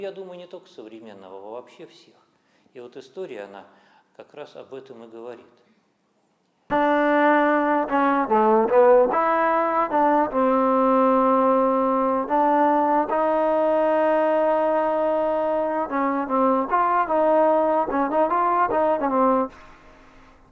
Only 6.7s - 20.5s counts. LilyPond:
\new Staff \with { instrumentName = "trombone" } { \time 4/4 \tempo 4 = 150 d'2. cis'4 | a4 b4 e'2 | d'4 c'2.~ | c'2 d'2 |
dis'1~ | dis'2. cis'4 | c'4 f'4 dis'2 | cis'8 dis'8 f'4 dis'8. cis'16 c'4 | }